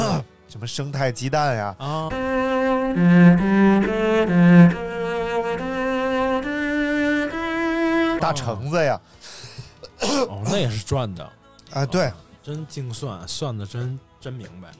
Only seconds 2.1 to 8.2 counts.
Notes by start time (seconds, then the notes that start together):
2.10 C4
2.95 F3
3.38 G3
3.86 A3
4.27 F3
4.72 A#3
5.58 C4
6.43 D4
7.31 E4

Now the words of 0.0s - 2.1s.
什么生态鸡蛋呀、啊。